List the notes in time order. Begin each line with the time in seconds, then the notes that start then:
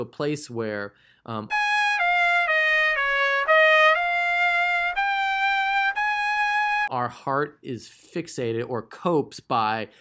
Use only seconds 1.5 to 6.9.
1.50 G#5
1.99 F5
2.47 D#5
2.96 C#5
3.47 D#5
3.95 F5
4.95 G5
5.95 G#5